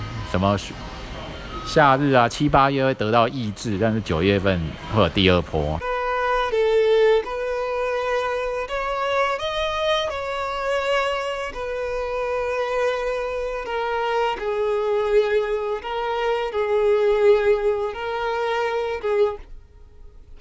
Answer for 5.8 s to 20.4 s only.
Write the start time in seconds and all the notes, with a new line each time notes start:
5.80 B4
6.51 A4
7.24 B4
8.68 C#5
9.38 D#5
10.09 C#5
11.53 B4
13.65 A#4
14.38 G#4
15.82 A#4
16.51 G#4
17.93 A#4
19.01 G#4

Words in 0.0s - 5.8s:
什么夏日啊、七八月会得到抑制，但是九月份会有第二波。